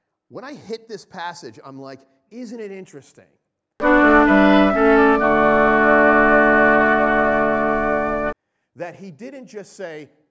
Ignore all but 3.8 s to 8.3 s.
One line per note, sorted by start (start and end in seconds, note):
3.80 4.01 B3
3.80 4.72 D4
3.80 4.26 F#4
3.80 4.27 D5
4.01 4.25 A3
4.26 4.74 G3
4.26 4.72 B4
4.26 4.96 E5
4.72 5.19 A3
4.72 5.18 C#4
4.72 5.19 A4
4.96 8.33 D5
5.18 8.33 D3
5.18 8.32 A3
5.18 8.33 F#4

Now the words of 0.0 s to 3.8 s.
When I hit this passage, I'm like, isn't it interesting